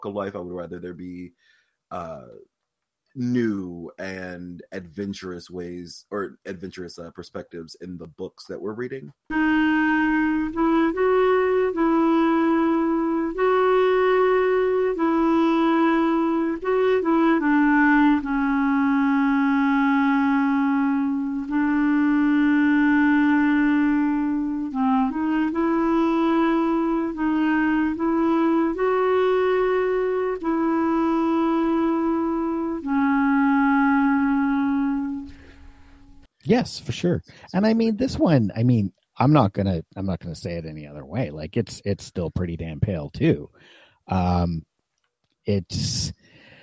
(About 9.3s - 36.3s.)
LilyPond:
\new Staff \with { instrumentName = "clarinet" } { \time 4/4 \tempo 4 = 74 dis'4. e'8 fis'4 e'4~ | e'4 fis'2 e'4~ | e'4 fis'8 e'8 d'4 cis'4~ | cis'2. d'4~ |
d'2. c'8 dis'8 | e'2 dis'4 e'4 | fis'2 e'2~ | e'4 cis'2. | }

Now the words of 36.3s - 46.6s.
yes, for sure. And I mean this one, I mean, I'm not gonna I'm not gonna say it any other way. Like it's it's still pretty damn pale too. Um it's